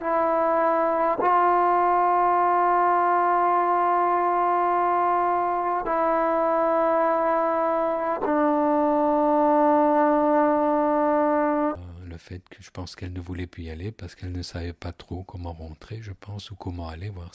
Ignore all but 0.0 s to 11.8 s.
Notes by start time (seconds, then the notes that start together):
0.00 E4
1.20 F4
5.85 E4
8.25 D4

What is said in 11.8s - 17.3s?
le fait que je pense qu'elle ne voulait plus y aller parce qu'elle ne savait pas trop comment rentrer, je pense, ou comment aller voir